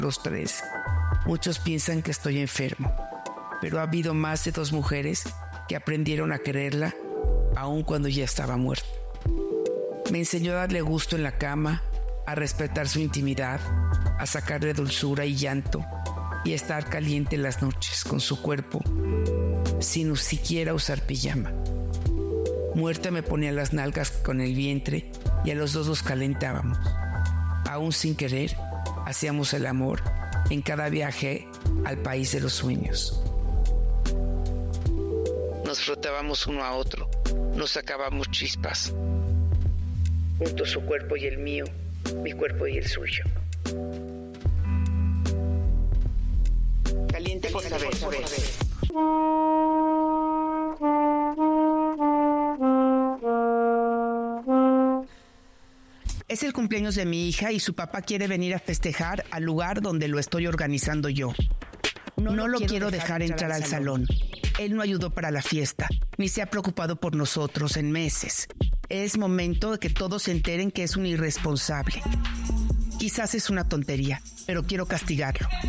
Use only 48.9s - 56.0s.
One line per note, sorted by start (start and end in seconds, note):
48.90 50.74 D#4
50.78 51.34 D4
51.34 51.95 D#4
51.95 52.56 D4
52.56 53.17 C4
53.19 54.41 A#3
54.44 55.05 C4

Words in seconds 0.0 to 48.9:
los tres. Muchos piensan que estoy enfermo, pero ha habido más de dos mujeres que aprendieron a quererla aun cuando ya estaba muerta. Me enseñó a darle gusto en la cama, a respetar su intimidad, a sacarle dulzura y llanto y a estar caliente en las noches con su cuerpo sin siquiera usar pijama. Muerta me ponía las nalgas con el vientre y a los dos nos calentábamos. Aún sin querer, hacíamos el amor en cada viaje al país de los sueños. Nos frotábamos uno a otro, nos sacábamos chispas. Junto su cuerpo y el mío, mi cuerpo y el suyo. Caliente por saber.